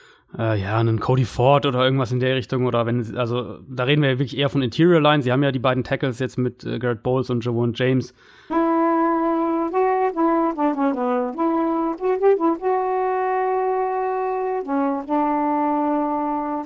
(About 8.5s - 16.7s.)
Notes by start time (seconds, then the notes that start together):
8.50 E4
9.70 F#4
10.12 E4
10.54 D4
10.74 C#4
10.94 B3
11.34 E4
11.98 F#4
12.18 G4
12.36 E4
12.58 F#4
14.62 C#4
15.04 D4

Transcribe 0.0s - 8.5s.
äh, ja, einen Cody Ford oder irgendwas in der Richtung oder wenn, also da reden wir ja wirklich eher von Interior Line. Sie haben ja die beiden Tackles jetzt mit äh, Garrett Bowles und Javon James.